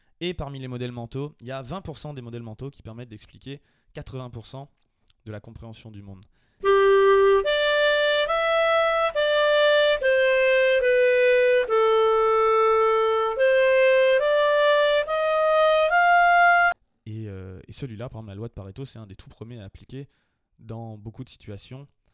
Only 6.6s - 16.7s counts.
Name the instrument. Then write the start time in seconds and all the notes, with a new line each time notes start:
clarinet
6.63 G4
7.44 D5
8.27 E5
9.14 D5
10.01 C5
10.81 B4
11.67 A4
13.36 C5
14.19 D5
15.06 D#5
15.90 F5